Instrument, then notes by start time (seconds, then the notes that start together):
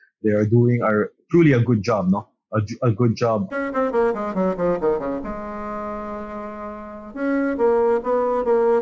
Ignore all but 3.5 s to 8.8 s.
bassoon
3.51 C#4
3.73 C4
3.92 A#3
4.14 G#3
4.34 F#3
4.56 F3
4.80 D#3
4.98 C#3
5.23 G#3
7.14 C#4
7.57 A#3
8.03 B3
8.44 A#3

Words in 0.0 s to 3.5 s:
They are doing a truly a good job. No, a, a good job.